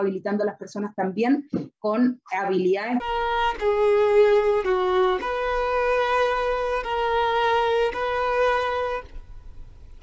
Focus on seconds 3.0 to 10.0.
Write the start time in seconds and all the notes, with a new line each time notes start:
3.00 A#4
3.59 G#4
4.64 F#4
5.21 B4
6.83 A#4
7.93 B4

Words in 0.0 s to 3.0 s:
habilitando a las personas también con habilidades